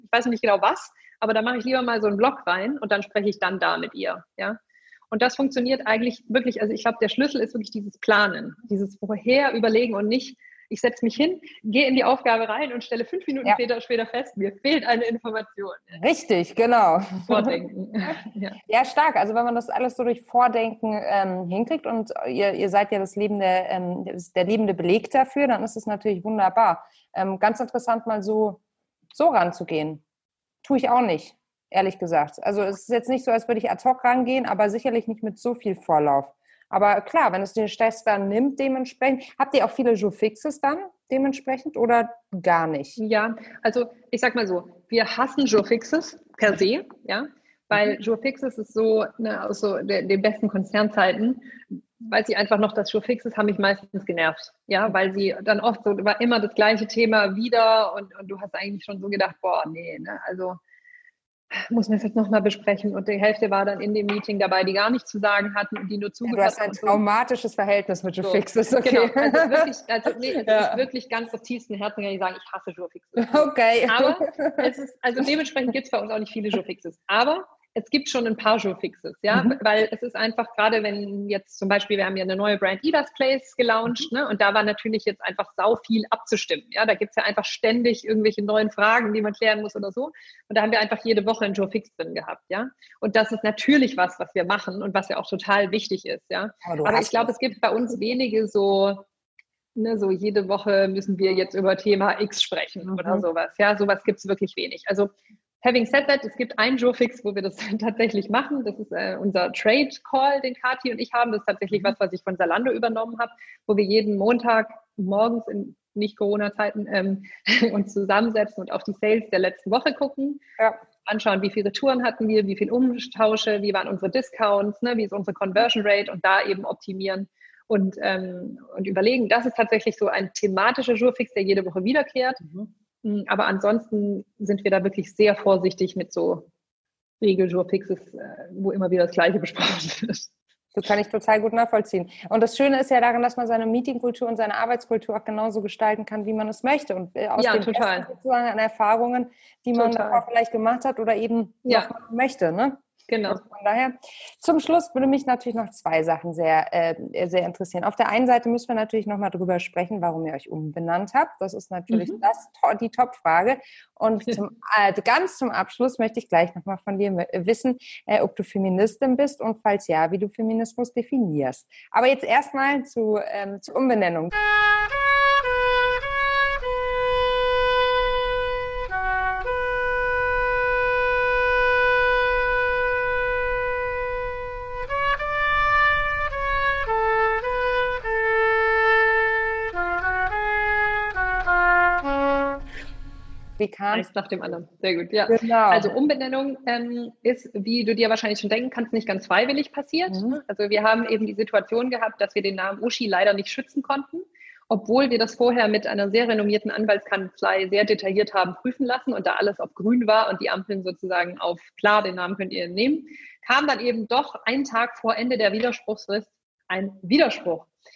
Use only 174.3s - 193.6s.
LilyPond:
\new Staff \with { instrumentName = "oboe" } { \time 4/4 \tempo 4 = 105 gis'4 cis''4 b'4 cis''4 | b'1 | fis'4 b'2.~ | b'1~ |
b'2~ b'8 cis''8 d''4~ | d''4 cis''4 a'4 b'4 | a'2. f'8 fis'8 | gis'4. fis'8 f'4 cis'4 | }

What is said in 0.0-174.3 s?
Ich weiß nicht genau was, aber da mache ich lieber mal so einen Blog rein und dann spreche ich dann da mit ihr. Ja. Und das funktioniert eigentlich wirklich, also ich glaube, der Schlüssel ist wirklich dieses Planen, dieses vorher überlegen und nicht, ich setze mich hin, gehe in die Aufgabe rein und stelle fünf Minuten ja. später, später fest, mir fehlt eine Information. Richtig, genau. Vordenken. ja. ja. stark. Also wenn man das alles so durch Vordenken ähm, hinkriegt und ihr, ihr seid ja das lebende, ähm, der lebende Beleg dafür, dann ist es natürlich wunderbar. Ähm, ganz interessant, mal so, so ranzugehen. Tue ich auch nicht, ehrlich gesagt. Also es ist jetzt nicht so, als würde ich ad hoc rangehen, aber sicherlich nicht mit so viel Vorlauf. Aber klar, wenn es den Stress dann nimmt, dementsprechend, habt ihr auch viele Joe-Fixes dann dementsprechend oder gar nicht? Ja, also ich sag mal so, wir hassen Joe-Fixes per se, ja, weil mhm. Joe-Fixes ist so ne, aus so der, den besten Konzernzeiten, weil sie einfach noch das Joe-Fixes haben mich meistens genervt, ja, weil sie dann oft so, war immer das gleiche Thema wieder und, und du hast eigentlich schon so gedacht, boah, nee, ne, also muss man jetzt nochmal besprechen. Und die Hälfte war dann in dem Meeting dabei, die gar nichts zu sagen hatten und die nur zugehört haben. Ja, du hast ein traumatisches Verhältnis mit Joe Fixes, okay. Genau, also wirklich, also nee, es ja. wirklich ganz auf tiefsten Herzen, kann ich sagen, ich hasse Joe Fixes. Okay. Aber es ist, also dementsprechend gibt es bei uns auch nicht viele Joe Fixes. Aber es gibt schon ein paar Show-Fixes, ja, mhm. weil es ist einfach gerade, wenn jetzt zum Beispiel, wir haben ja eine neue Brand Eda's Place gelauncht, ne, und da war natürlich jetzt einfach sau viel abzustimmen, ja, da gibt's ja einfach ständig irgendwelche neuen Fragen, die man klären muss oder so, und da haben wir einfach jede Woche einen Joe-Fix drin gehabt, ja, und das ist natürlich was, was wir machen und was ja auch total wichtig ist, ja, aber, aber ich glaube, es gibt bei uns wenige so ne, so jede Woche müssen wir jetzt über Thema X sprechen mhm. oder sowas. Ja, sowas gibt es wirklich wenig. Also Having said that, es gibt einen Jurfix, wo wir das tatsächlich machen. Das ist äh, unser Trade Call, den Kati und ich haben. Das ist tatsächlich mhm. was, was ich von Zalando übernommen habe, wo wir jeden Montag morgens in nicht Corona-Zeiten ähm, uns zusammensetzen und auf die Sales der letzten Woche gucken. Ja. Anschauen, wie viele Touren hatten wir, wie viele Umtausche, wie waren unsere Discounts, ne, wie ist unsere Conversion Rate und da eben optimieren und, ähm, und überlegen. Das ist tatsächlich so ein thematischer Jurfix, der jede Woche wiederkehrt. Mhm. Mm, aber ansonsten sind wir da wirklich sehr vorsichtig mit so Regel-Jurfixes, äh, wo immer wieder das Gleiche besprochen wird. Das kann ich total gut nachvollziehen. Und das Schöne ist ja daran, dass man seine Meetingkultur und seine Arbeitskultur auch genauso gestalten kann, wie man es möchte. Und äh, aus ja, den total. an Erfahrungen, die man total. vielleicht gemacht hat oder eben ja. möchte. Ne? Genau. Also von daher, zum Schluss würde mich natürlich noch zwei Sachen sehr, äh, sehr interessieren. Auf der einen Seite müssen wir natürlich nochmal drüber sprechen, warum ihr euch umbenannt habt. Das ist natürlich mhm. das, die Top-Frage. Und zum, äh, ganz zum Abschluss möchte ich gleich nochmal von dir wissen, äh, ob du Feministin bist und falls ja, wie du Feminismus definierst. Aber jetzt erstmal zu, ähm, zur Umbenennung.